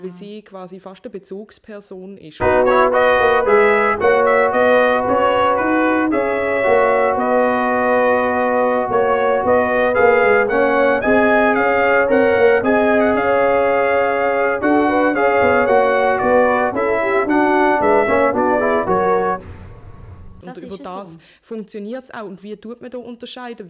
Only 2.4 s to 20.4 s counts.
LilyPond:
<<
  \new Staff \with { instrumentName = "trumpet" } { \time 4/4 \tempo 4 = 113 b'8 cis''8 dis''4 e''4 fis''8 e''8 | dis''4 cis''4 b'4 e''4~ | e''4 dis''2.~ | dis''16 cis''4 dis''4 f''4 fis''8.~ |
fis''16 gis''4 f''4 fis''4 gis''8. | fis''16 f''2~ f''8. fis''4 | f''4 fis''4 d''4 e''4 | fis''4 e''4 d''4 cis''4 | }
  \new Staff \with { instrumentName = "horn" } { \time 4/4 fis'4 b'2 cis''4 | b'2. cis''4~ | cis''4 b'2.~ | b'16 cis''4 b'2 cis''8.~ |
cis''16 dis''4 cis''2 dis''8.~ | dis''16 cis''2~ cis''8. a'8 b'8 | cis''2 b'4 a'8 g'8 | fis'4 b'8 cis''8 fis'8 gis'8 ais'4 | }
  \new Staff \with { instrumentName = "trombone" } { \time 4/4 dis'8 e'8 fis'4 gis'4 fis'4~ | fis'2. gis'4 | fis'1~ | fis'2~ fis'16 gis'4 cis'8.~ |
cis'16 gis'2 ais'4 gis'8.~ | gis'2. fis'4 | gis'4 fis'2 e'4 | d'4. cis'8 d'8 e'8 fis'4 | }
  \new Staff \with { instrumentName = "tuba" } { \time 4/4 b4. ais8 gis4 ais4 | b4 cis'4 dis'4 cis'4 | ais4 b2.~ | b16 ais4 b4 ais8 gis8 ais8.~ |
ais16 c'4 cis'4 c'8 ais8 c'8.~ | c'16 cis'2~ cis'8. d'4 | cis'8 b8 ais4 b4 cis'4 | d'4 gis8 ais8 b4 fis4 | }
>>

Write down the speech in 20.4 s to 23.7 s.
Das und über das so. funktioniert es auch. Und wie tut man da unterscheiden?